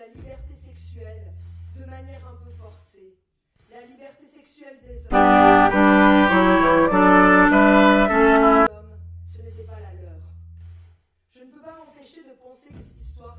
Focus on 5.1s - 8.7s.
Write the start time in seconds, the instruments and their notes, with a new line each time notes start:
5.11 bassoon G2, clarinet B3, oboe D4, flute G4
5.69 bassoon G3, clarinet D4, oboe G4, flute B4
6.28 bassoon F#3, clarinet E4, flute C#5
6.60 bassoon E3
6.87 bassoon F#3, clarinet D4, oboe A4, flute D5
7.49 bassoon G3, oboe B4, flute E5
8.08 bassoon A3, clarinet C#4, oboe A4
8.41 oboe E4